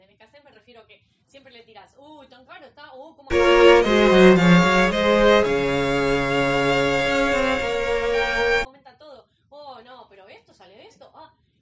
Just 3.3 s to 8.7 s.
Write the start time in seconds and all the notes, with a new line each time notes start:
3.30 A#3 F4 A#4 C#5
3.81 G#3 F#4 C5 D#5
4.11 F#3
4.35 F3 G#4 C#5 F5
4.63 F#3
4.89 G#3 C5 D#5
5.43 C#3 C#5 F5
7.05 C#4
7.32 C4
7.60 A#3 A#4
8.12 G5